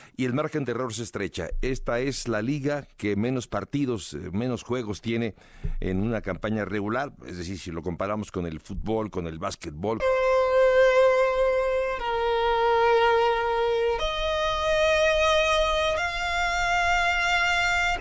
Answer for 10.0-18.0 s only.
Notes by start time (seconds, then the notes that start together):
10.00 C5
11.99 A#4
13.99 D#5
15.97 F5